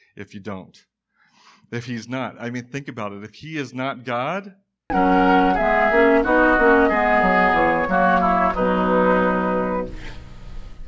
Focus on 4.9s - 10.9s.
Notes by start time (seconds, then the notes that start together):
4.90 F#3 C#4 A#4 F#5
5.53 G#3 B3 G#4 E5
5.91 A#3 C#4
6.23 B3 D#4 F#4 D#5
6.57 A#3 C#4
6.88 G#3 B3 G#4
7.21 F#3
7.52 E3 C#5
7.87 F#3 A#3 F#4
8.20 E4
8.54 B2 F#3 D#4 B4